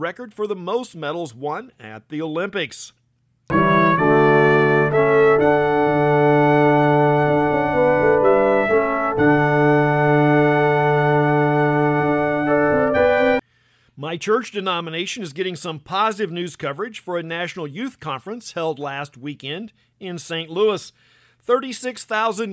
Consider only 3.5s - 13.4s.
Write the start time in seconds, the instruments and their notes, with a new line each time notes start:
3.50 tuba E3, trombone G3, horn E4, trumpet C#5
3.97 tuba D3, trombone A3, horn F#4, trumpet D5
4.89 tuba A3, trombone C#4, horn A4, trumpet E5
5.38 tuba D4, trombone D4, trumpet F#5
5.85 tuba D3
7.26 tuba D4
7.51 tuba C#4
7.73 tuba B3, horn B4
8.00 tuba A3
8.20 tuba G3, trumpet E5
8.69 tuba A3, trombone C#4, horn A4
9.16 tuba D3, trombone D4, trumpet F#5
11.99 tuba D4
12.46 trombone A4, horn D5
12.71 tuba C4
12.93 tuba B3, trombone B4, trumpet G5
13.18 tuba C4